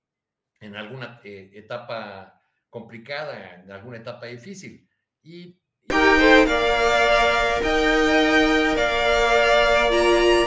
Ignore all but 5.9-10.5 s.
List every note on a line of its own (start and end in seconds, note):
5.90 6.46 D#4
5.90 6.19 G4
5.90 6.18 A#4
5.90 6.46 G5
6.18 6.48 A4
6.18 6.46 C5
6.46 7.61 A#3
6.46 9.89 A#4
6.46 7.62 D5
6.46 7.60 F5
7.62 8.76 D#4
7.62 8.76 D#5
7.62 8.76 G5
8.76 10.46 A#3
8.76 10.46 D5
8.76 9.91 F5
9.89 10.46 F4
9.89 10.46 A#5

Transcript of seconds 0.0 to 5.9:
en alguna eh, etapa complicada, en alguna etapa difícil. Y,